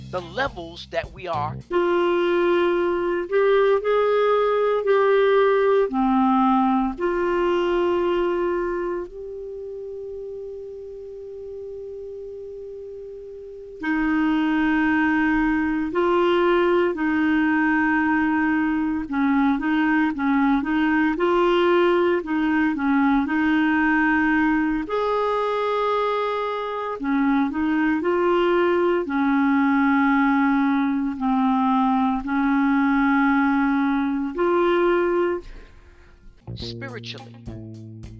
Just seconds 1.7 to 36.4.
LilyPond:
\new Staff \with { instrumentName = "clarinet" } { \time 4/4 \tempo 4 = 57 f'4. g'8 gis'4 g'4 | c'4 f'2 g'4~ | g'2.~ g'8 dis'8~ | dis'4. f'4 dis'4.~ |
dis'8 cis'8 dis'8 cis'8 dis'8 f'4 dis'8 | cis'8 dis'4. gis'2 | cis'8 dis'8 f'4 cis'2 | c'4 cis'2 f'4 | }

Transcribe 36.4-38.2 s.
spiritually.